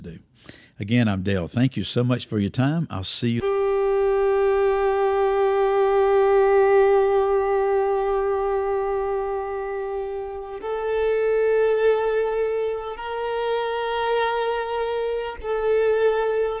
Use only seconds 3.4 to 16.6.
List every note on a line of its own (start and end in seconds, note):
3.40 10.60 G4
10.61 12.96 A4
12.96 15.36 A#4
15.41 16.60 A4